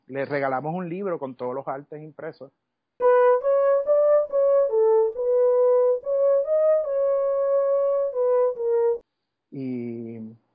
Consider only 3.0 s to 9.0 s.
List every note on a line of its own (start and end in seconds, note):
3.00 3.41 B4
3.41 3.84 C#5
3.86 4.28 D5
4.30 4.69 C#5
4.69 5.12 A4
5.15 6.00 B4
6.03 6.44 C#5
6.44 6.84 D#5
6.84 8.12 C#5
8.12 8.55 B4
8.56 8.98 A#4